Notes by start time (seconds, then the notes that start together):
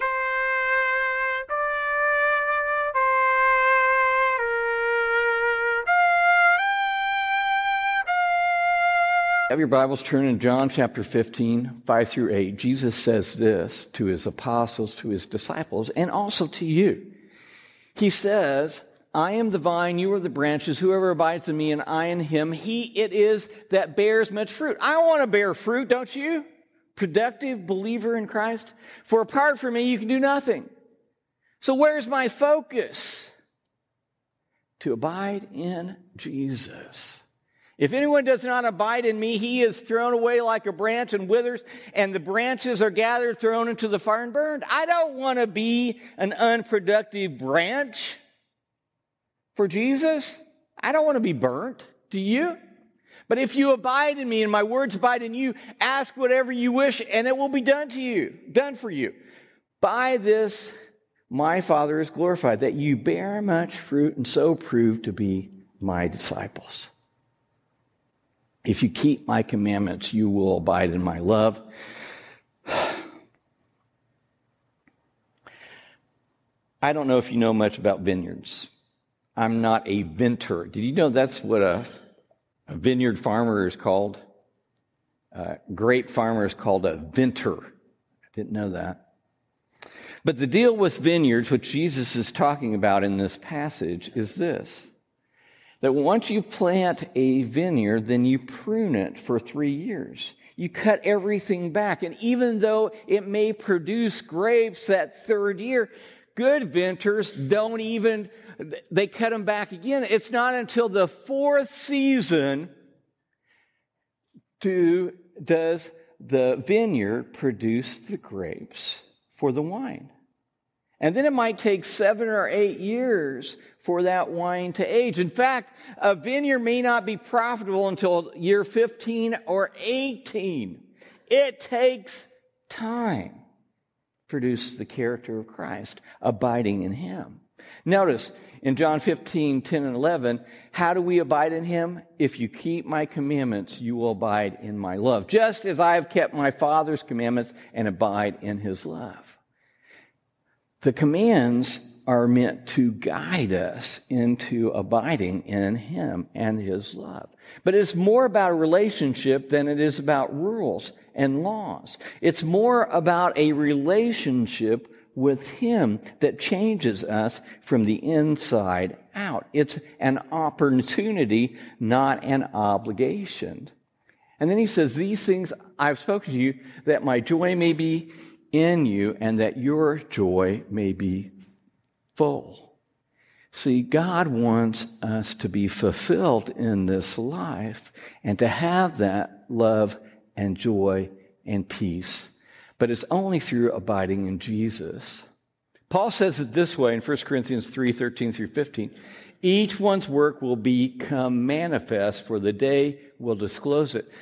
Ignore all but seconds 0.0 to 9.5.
0.00 C5
1.49 D5
2.94 C5
4.38 A#4
5.86 F5
6.58 G5
8.07 F5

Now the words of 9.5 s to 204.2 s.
have your Bibles, turn in John chapter 15, 5 through 8. Jesus says this to his apostles, to his disciples, and also to you. He says, I am the vine, you are the branches. Whoever abides in me and I in him, he it is that bears much fruit. I want to bear fruit, don't you? productive believer in Christ? For apart from me, you can do nothing. So where's my focus? To abide in Jesus. If anyone does not abide in me, he is thrown away like a branch and withers, and the branches are gathered, thrown into the fire and burned. I don't want to be an unproductive branch for Jesus. I don't want to be burnt. Do you? But if you abide in me and my words abide in you, ask whatever you wish and it will be done to you, done for you. By this, my Father is glorified, that you bear much fruit and so prove to be my disciples. If you keep my commandments, you will abide in my love. I don't know if you know much about vineyards. I'm not a vintner. Did you know that's what a a vineyard farmer is called. A grape farmer is called a vintner. I didn't know that. But the deal with vineyards, which Jesus is talking about in this passage, is this. That once you plant a vineyard, then you prune it for three years. You cut everything back. And even though it may produce grapes that third year, good vintners don't even they cut them back again. It's not until the fourth season do, does the vineyard produce the grapes for the wine. And then it might take seven or eight years for that wine to age. In fact, a vineyard may not be profitable until year 15 or 18. It takes time to produce the character of Christ, abiding in Him. Notice, in John 15, 10 and 11, how do we abide in him? If you keep my commandments, you will abide in my love, just as I have kept my Father's commandments and abide in his love. The commands are meant to guide us into abiding in him and his love. But it's more about a relationship than it is about rules and laws. It's more about a relationship with Him that changes us from the inside out. It's an opportunity, not an obligation. And then he says, These things I've spoken to you that my joy may be in you and that your joy may be full. See, God wants us to be fulfilled in this life and to have that love and joy and peace but it's only through abiding in Jesus. Paul says it this way in 1 Corinthians 3 13 through 15. Each one's work will become manifest, for the day will disclose it,